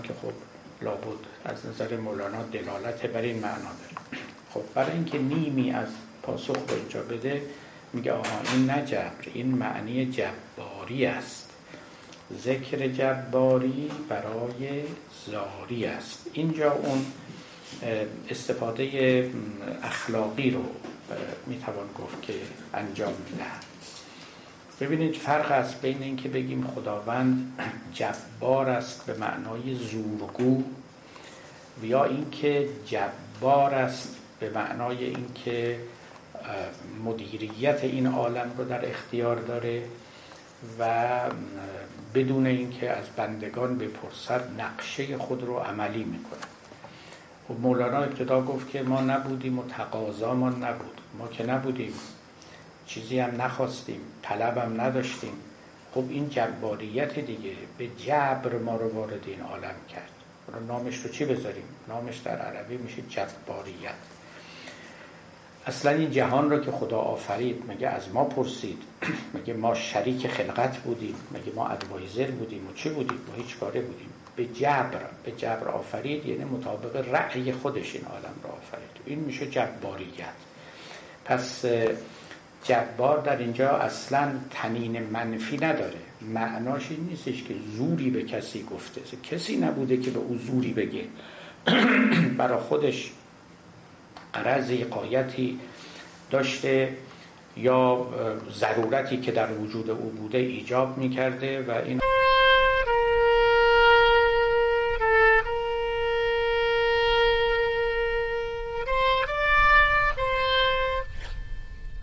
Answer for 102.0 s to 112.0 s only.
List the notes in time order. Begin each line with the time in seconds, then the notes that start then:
102.00 C5
102.85 A#4
104.99 A4
105.45 A#4
108.86 C5
109.27 D5
110.17 C5